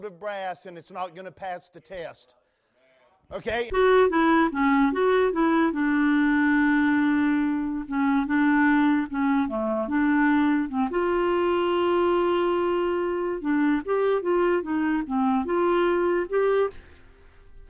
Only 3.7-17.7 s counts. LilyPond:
\new Staff \with { instrumentName = "clarinet" } { \time 4/4 \tempo 4 = 148 fis'4 e'4 cis'4 fis'4 | e'4 d'2.~ | d'2~ d'16 cis'4 d'8.~ | d'4~ d'16 cis'4 a4 d'8.~ |
d'4~ d'16 c'8 f'2~ f'16~ | f'1 | d'4 g'4 f'4 dis'4 | c'4 f'2 g'4 | }